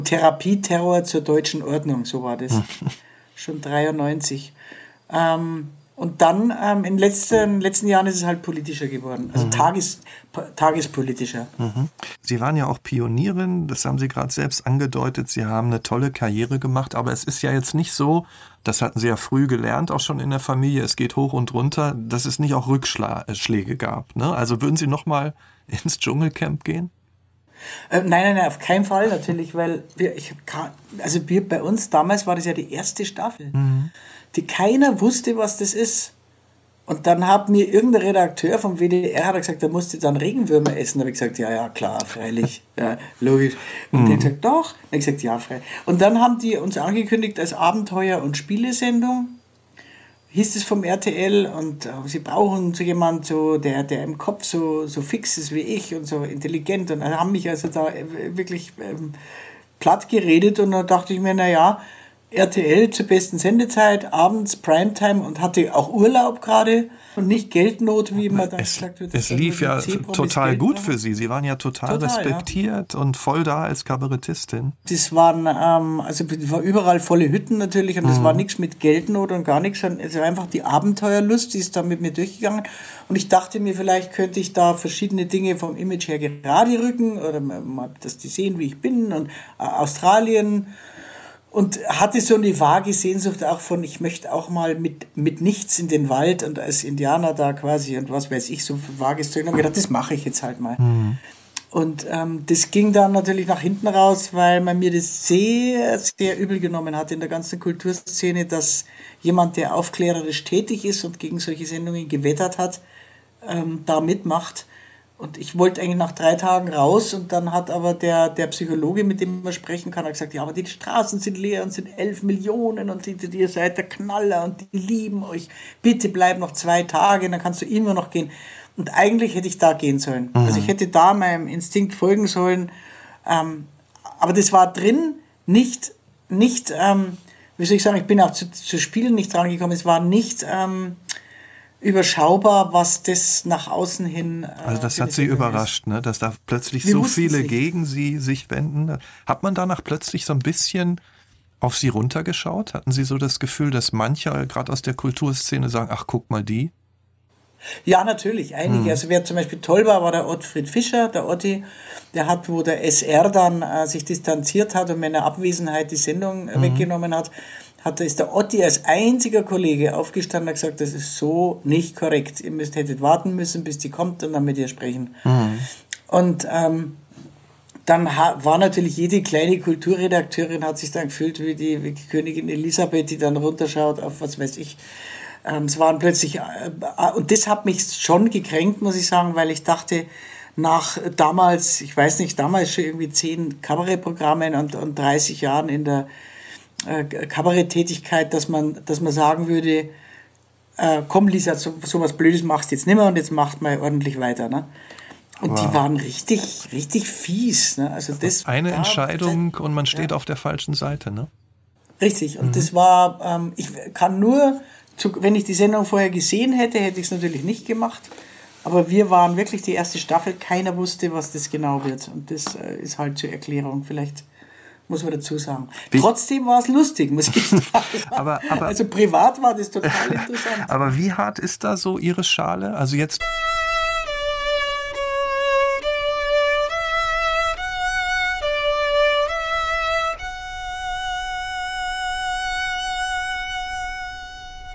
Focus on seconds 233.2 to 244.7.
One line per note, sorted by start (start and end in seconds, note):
233.20 234.06 E5
234.06 234.93 D5
234.94 235.81 C#5
235.82 236.69 D5
236.69 237.56 E5
237.57 238.41 F#5
238.41 239.28 D5
239.28 240.15 E5
240.18 244.75 F#5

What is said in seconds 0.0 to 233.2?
Therapieterror zur deutschen Ordnung, so war das. Schon 93. Ähm, und dann ähm, in den letzten, letzten Jahren ist es halt politischer geworden, also mhm. tages, tagespolitischer. Mhm. Sie waren ja auch Pionierin, das haben Sie gerade selbst angedeutet. Sie haben eine tolle Karriere gemacht, aber es ist ja jetzt nicht so, das hatten Sie ja früh gelernt, auch schon in der Familie, es geht hoch und runter, dass es nicht auch Rückschläge gab. Ne? Also würden Sie nochmal ins Dschungelcamp gehen? Äh, nein, nein, nein, auf keinen Fall natürlich, weil wir, ich also wir bei uns damals war das ja die erste Staffel. Mhm die keiner wusste, was das ist. Und dann hat mir irgendein Redakteur vom WDR hat gesagt, da musste dann Regenwürmer essen. Da habe ich gesagt, ja, ja, klar, freilich, ja, logisch. Und mhm. der hat gesagt, doch. Dann habe ich gesagt, ja, freilich. Und dann haben die uns angekündigt als Abenteuer- und Spielesendung. hieß es vom RTL und äh, sie brauchen so jemanden, so, der, der im Kopf so, so fix ist wie ich und so intelligent und haben mich also da äh, wirklich ähm, platt geredet und da dachte ich mir, naja, RTL zur besten Sendezeit, abends Primetime und hatte auch Urlaub gerade und nicht Geldnot, wie dann es, gesagt wird. Es lief ja total gut für Sie. Sie waren ja total, total respektiert ja. und voll da als Kabarettistin. Das waren, ähm, also war überall volle Hütten natürlich und es mhm. war nichts mit Geldnot und gar nichts. Es war einfach die Abenteuerlust, die ist da mit mir durchgegangen. Und ich dachte mir, vielleicht könnte ich da verschiedene Dinge vom Image her gerade rücken oder mal, dass die sehen, wie ich bin und äh, Australien und hatte so eine vage Sehnsucht auch von, ich möchte auch mal mit, mit nichts in den Wald und als Indianer da quasi und was weiß ich, so vages Zeug. Und gedacht, das mache ich jetzt halt mal. Mhm. Und ähm, das ging dann natürlich nach hinten raus, weil man mir das sehr, sehr übel genommen hat in der ganzen Kulturszene, dass jemand, der aufklärerisch tätig ist und gegen solche Sendungen gewettert hat, ähm, da mitmacht. Und ich wollte eigentlich nach drei Tagen raus und dann hat aber der, der Psychologe, mit dem man sprechen kann, gesagt, ja, aber die Straßen sind leer und sind elf Millionen und die, die, ihr seid der Knaller und die lieben euch. Bitte bleib noch zwei Tage, dann kannst du immer noch gehen. Und eigentlich hätte ich da gehen sollen. Mhm. Also ich hätte da meinem Instinkt folgen sollen. Ähm, aber das war drin nicht, nicht, ähm, wie soll ich sagen, ich bin auch zu, zu Spielen nicht dran gekommen. Es war nicht, ähm, überschaubar, was das nach außen hin. Äh, also das hat Sie überrascht, ne? dass da plötzlich Wir so viele gegen Sie sich wenden. Hat man danach plötzlich so ein bisschen auf Sie runtergeschaut? Hatten Sie so das Gefühl, dass manche gerade aus der Kulturszene sagen, ach guck mal die? Ja, natürlich, einige. Hm. Also wer zum Beispiel toll war, war der Ottfried Fischer, der Otti, der hat, wo der SR dann äh, sich distanziert hat und meiner Abwesenheit die Sendung hm. weggenommen hat, hat, ist der Otti als einziger Kollege aufgestanden und gesagt, das ist so nicht korrekt. Ihr müsst, hättet warten müssen, bis die kommt und dann mit ihr sprechen. Mhm. Und ähm, dann war natürlich jede kleine Kulturredakteurin hat sich dann gefühlt wie die, wie die Königin Elisabeth, die dann runterschaut auf was weiß ich. Ähm, es waren plötzlich, äh, und das hat mich schon gekränkt, muss ich sagen, weil ich dachte, nach damals, ich weiß nicht, damals schon irgendwie zehn Kabarettprogrammen und, und 30 Jahren in der äh, Kabaretttätigkeit, dass man, dass man sagen würde, äh, komm Lisa, so, so was Blödes machst du jetzt nicht mehr und jetzt macht mal ordentlich weiter. Ne? Und wow. die waren richtig, richtig fies. Ne? Also das Eine da, Entscheidung das, und man steht ja. auf der falschen Seite. Ne? Richtig. Und mhm. das war, ähm, ich kann nur, zu, wenn ich die Sendung vorher gesehen hätte, hätte ich es natürlich nicht gemacht. Aber wir waren wirklich die erste Staffel. Keiner wusste, was das genau wird. Und das äh, ist halt zur Erklärung. Vielleicht muss man dazu sagen. Wie? Trotzdem war es lustig, muss ich sagen. aber, aber, also privat war das total interessant. Aber wie hart ist da so Ihre Schale? Also jetzt